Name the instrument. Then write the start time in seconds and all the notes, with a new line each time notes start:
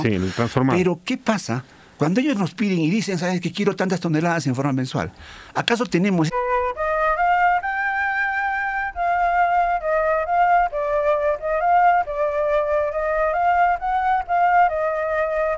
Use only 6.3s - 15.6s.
flute
6.30 B4
6.75 D#5
7.16 F5
7.61 G5
8.94 F5
9.81 D#5
10.25 F5
10.71 D5
11.40 D#5
11.60 F5
12.06 D5
12.92 D#5
13.33 F5
13.79 F#5
14.27 F5
14.68 D#5